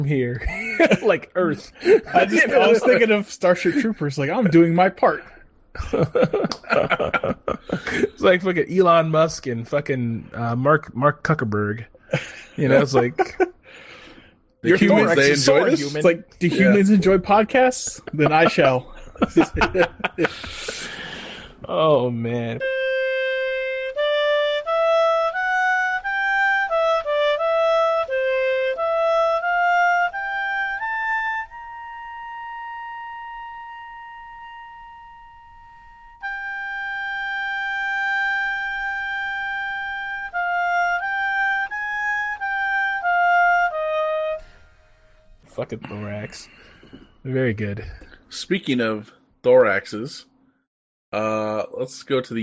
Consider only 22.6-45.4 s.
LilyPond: \new Staff \with { instrumentName = "clarinet" } { \time 4/4 \tempo 4 = 88 c''2 d''4 e''4 | fis''4 g''4 e''8 d''8 e''4 | c''4 e''4 f''4 g''4 | a''4 ais''2.~ |
ais''1 | g''1~ | g''2 f''4 g''4 | gis''4 g''4 f''4 dis''4 | }